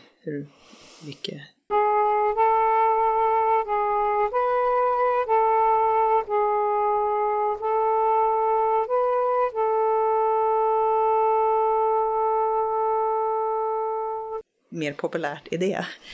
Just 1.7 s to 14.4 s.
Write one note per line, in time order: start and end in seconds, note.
1.70 2.34 G#4
2.34 3.64 A4
3.64 4.29 G#4
4.31 5.25 B4
5.25 6.23 A4
6.27 7.57 G#4
7.59 8.87 A4
8.87 9.52 B4
9.52 14.41 A4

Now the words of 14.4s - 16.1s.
mer populärt är det.